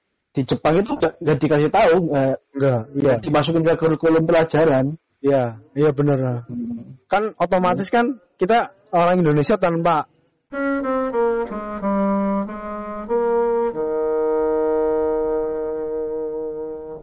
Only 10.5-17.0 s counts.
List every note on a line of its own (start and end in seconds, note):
10.52 10.82 C#4
10.82 11.12 C4
11.12 11.44 A#3
11.50 11.80 G#3
11.80 12.46 G3
12.46 13.07 G#3
13.07 13.73 A#3
13.73 16.99 D#3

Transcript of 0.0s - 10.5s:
di Jepang itu nggak nggak dikasih tahu, eh, Enggak, iya. dimasukin ke kurikulum pelajaran. Iya, iya bener. ah. Kan otomatis kan kita orang Indonesia tanpa